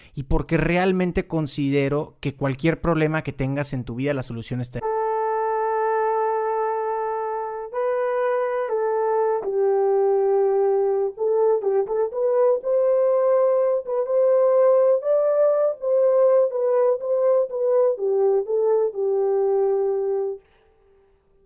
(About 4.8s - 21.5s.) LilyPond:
\new Staff \with { instrumentName = "horn" } { \time 4/4 \tempo 4 = 123 a'1~ | a'2 b'2 | a'4. g'2~ g'8~ | g'4 a'4 g'8 a'8 b'4 |
c''2~ c''8 b'8 c''4~ | c''4 d''4. c''4. | b'4 c''4 b'4 g'4 | a'4 g'2. | }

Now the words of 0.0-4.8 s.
y porque realmente considero que cualquier problema que tengas en tu vida, la solución está